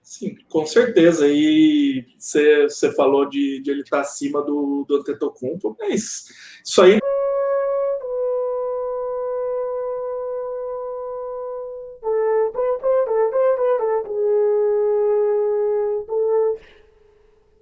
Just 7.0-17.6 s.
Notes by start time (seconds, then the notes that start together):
7.00 C#5
8.00 B4
12.02 A4
12.54 B4
12.82 C5
13.07 A4
13.32 C5
13.57 B4
13.79 A4
14.05 G#4
16.08 A4